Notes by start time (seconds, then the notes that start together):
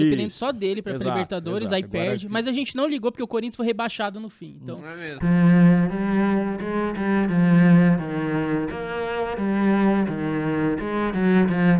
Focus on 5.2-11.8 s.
5.21 F3
5.89 G3
6.60 G#3
6.96 G3
7.28 F3
7.98 D#3
8.70 A#3
9.37 G3
10.08 D#3
10.80 G#3
11.13 F#3
11.49 F3